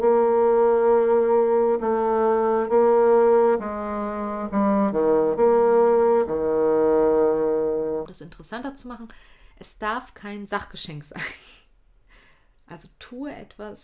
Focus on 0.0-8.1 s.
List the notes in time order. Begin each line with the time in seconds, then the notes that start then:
0.00 A#3
1.80 A3
2.69 A#3
3.59 G#3
4.51 G3
4.92 D#3
5.36 A#3
6.26 D#3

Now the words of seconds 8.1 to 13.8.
das interessanter zu machen, es darf kein Sachgeschenk sein. Also tue etwas